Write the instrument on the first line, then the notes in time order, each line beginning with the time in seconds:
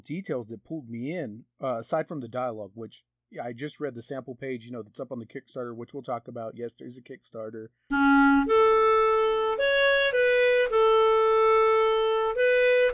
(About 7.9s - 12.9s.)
clarinet
7.90 C#4
8.46 A4
9.58 C#5
10.13 B4
10.69 A4
12.35 B4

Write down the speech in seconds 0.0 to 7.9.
details that pulled me in, uh, aside from the dialogue, which I just read the sample page, you know, that's up on the Kickstarter, which we'll talk about. Yes, there's a Kickstarter,